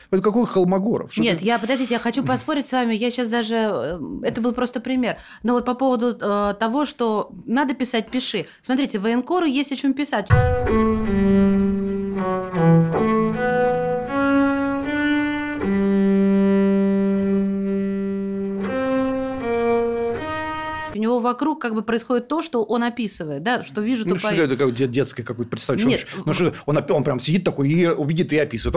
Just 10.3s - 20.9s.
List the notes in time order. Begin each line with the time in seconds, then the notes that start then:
10.30 B3
10.68 A3
11.05 G3
12.19 F#3
12.55 E3
12.97 A3
13.35 B3
14.08 C#4
14.84 D4
15.62 G3
18.66 C4
19.40 A#3
20.17 D#4